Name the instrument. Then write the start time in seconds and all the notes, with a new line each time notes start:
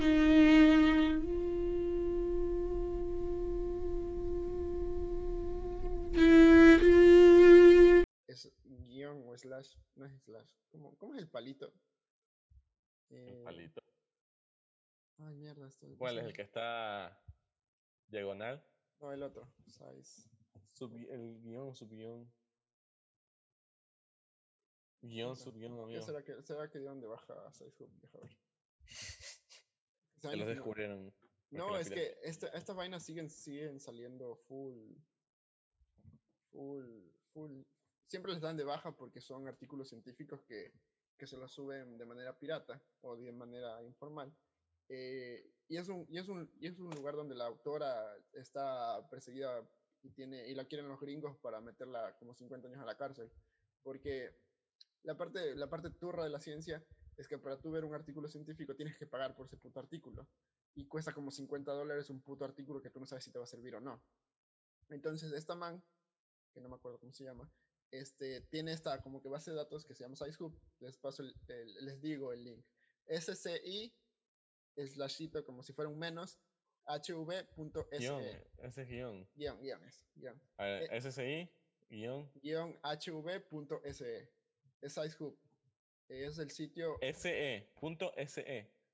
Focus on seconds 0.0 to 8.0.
viola
0.00 D#4
1.22 F4
6.17 E4
6.80 F4